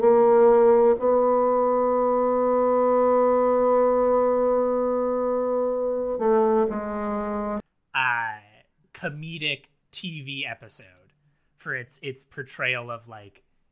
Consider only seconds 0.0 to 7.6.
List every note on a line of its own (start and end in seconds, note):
0.00 0.95 A#3
0.98 6.18 B3
6.18 6.66 A3
6.69 7.60 G#3